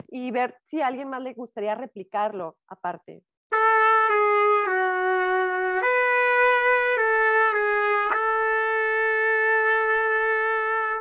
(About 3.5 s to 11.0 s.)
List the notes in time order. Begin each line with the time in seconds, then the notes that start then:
3.52 A4
4.09 G#4
4.66 F#4
5.81 B4
6.97 A4
7.53 G#4
8.13 A4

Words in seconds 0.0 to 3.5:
Y ver si a alguien más le gustaría replicarlo aparte.